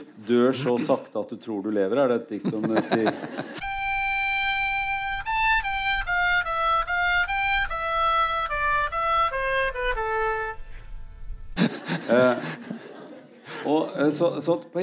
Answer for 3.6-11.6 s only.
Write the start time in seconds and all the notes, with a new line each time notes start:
3.60 G5
5.25 A5
5.63 G5
6.06 F5
6.44 E5
6.86 F5
7.27 G5
7.69 E5
8.49 D5
8.91 E5
9.31 C5
9.74 B4
9.95 A4